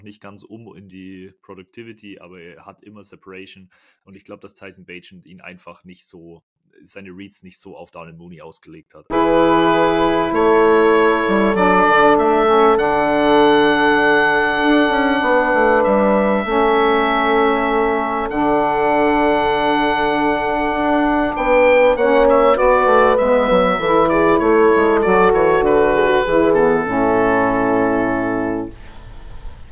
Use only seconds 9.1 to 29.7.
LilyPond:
<<
  \new Staff \with { instrumentName = "oboe" } { \time 4/4 \tempo 4 = 98 b'2 cis''2 | d''4 e''4 fis''2~ | fis''2. e''4~ | e''2. fis''4~ |
fis''1 | g''4 fis''8 e''8 d''4 e''4~ | e''8 d''8 cis''4 d''8 cis''8 b'4~ | b'8 a'2.~ a'8 | }
  \new Staff \with { instrumentName = "horn" } { \time 4/4 gis'2 a'2~ | a'1~ | a'2 b'2 | a'1~ |
a'1 | b'4 cis''4 b'2 | a'8 gis'8 a'2~ a'8 gis'16 fis'16 | gis'4 e'2. | }
  \new Staff \with { instrumentName = "saxophone" } { \time 4/4 e'1 | d'4. cis'8 d'2~ | d'1 | cis'2. d'4~ |
d'1~ | d'4 cis'4 fis'4 b4 | e'2 fis'2 | e'8 b8 cis'2. | }
  \new Staff \with { instrumentName = "bassoon" } { \time 4/4 e2 a4. g8 | fis8 d8 a4 d2~ | d4 d'8 cis'8 b8 a8 g4 | a2. d4~ |
d2. d'4 | b4 ais4 b8 a8 gis8 fis8 | e4 a8 gis8 fis8 e8 d4 | e4 a,2. | }
>>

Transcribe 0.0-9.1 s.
nicht ganz um in die Productivity, aber er hat immer Separation und ich glaube, dass Tyson Bagent ihn einfach nicht so, seine Reads nicht so auf Darnell Mooney ausgelegt hat.